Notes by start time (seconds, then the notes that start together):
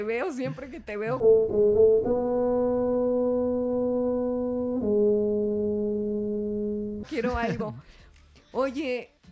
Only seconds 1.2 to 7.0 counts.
1.20 A3
1.51 G#3
1.74 A3
2.04 B3
4.81 G#3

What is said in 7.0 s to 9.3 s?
quiero algo. Oye,